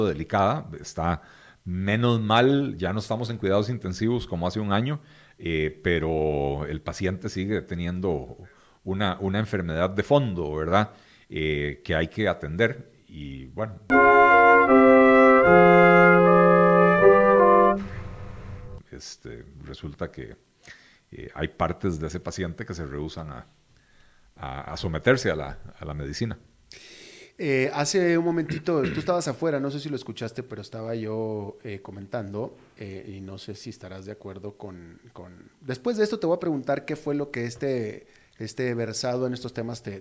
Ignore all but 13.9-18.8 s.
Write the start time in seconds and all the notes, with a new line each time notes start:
13.90 C#4 F4 G#4 F5
14.30 A#4
14.67 C4 G4 C5 E5
15.43 F3 G#4 F5
16.25 D5
16.98 G3 G4 B4
17.38 F4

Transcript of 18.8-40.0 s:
este, resulta que eh, hay partes de ese paciente que se rehusan a, a, someterse a la, a la medicina. Eh, hace un momentito, tú estabas afuera, no sé si lo escuchaste, pero estaba yo eh, comentando eh, y no sé si estarás de acuerdo con, con, Después de esto te voy a preguntar qué fue lo que este, este versado en estos temas te,